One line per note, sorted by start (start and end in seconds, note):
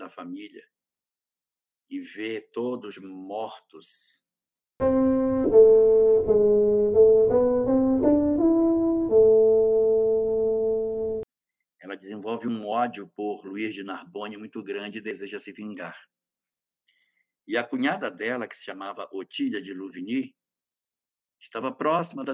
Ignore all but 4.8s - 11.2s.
4.80 5.49 C4
5.51 6.22 A3
6.26 6.93 G#3
6.93 7.29 A3
7.30 7.65 B3
7.66 8.01 C4
8.03 8.38 D4
8.38 9.09 E4
9.09 11.23 A3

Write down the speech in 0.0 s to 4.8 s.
da família e vê todos mortos,